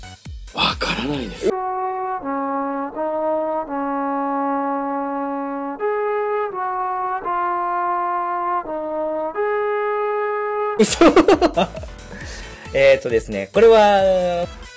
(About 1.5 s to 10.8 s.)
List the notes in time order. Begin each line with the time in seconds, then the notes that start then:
1.50 F#4
2.21 C#4
2.95 D#4
3.66 C#4
5.79 G#4
6.51 F#4
7.24 F4
8.65 D#4
9.34 G#4